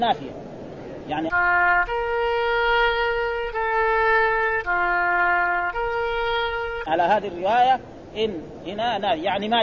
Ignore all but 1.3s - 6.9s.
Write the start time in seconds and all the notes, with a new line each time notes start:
1.30 F4
1.87 A#4
3.53 A4
4.64 F4
5.73 A#4